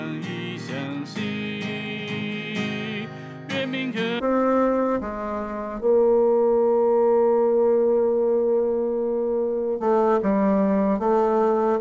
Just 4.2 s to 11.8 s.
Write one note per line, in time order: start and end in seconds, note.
4.20 5.00 C4
5.01 5.80 G#3
5.80 9.80 A#3
9.80 10.20 A3
10.22 10.99 G3
10.99 11.79 A3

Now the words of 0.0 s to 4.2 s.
依相惜，愿铭刻